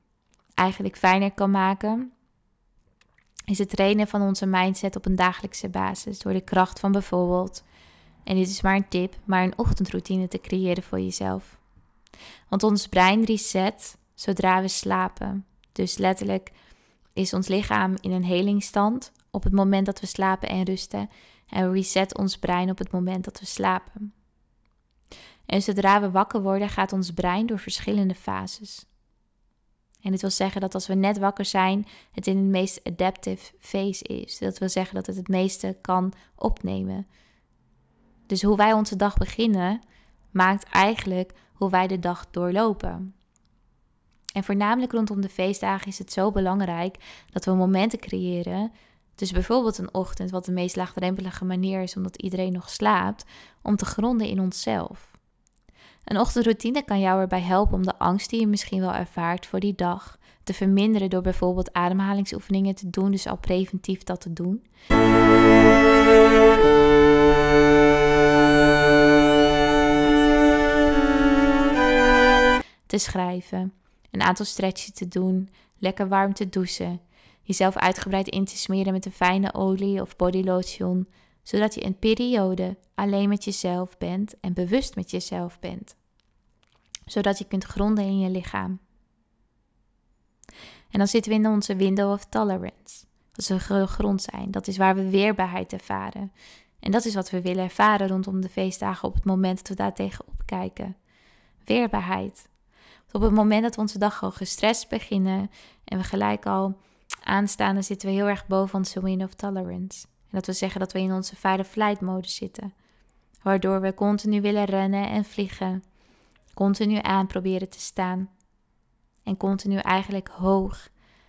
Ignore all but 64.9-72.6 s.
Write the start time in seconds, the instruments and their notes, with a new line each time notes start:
64.90 cello A2, viola C#4, violin A4 E5
65.73 cello A3
66.61 cello D3, viola D4, violin F#5
70.07 cello D4
70.91 cello C#4
71.73 cello B3, violin B4 G5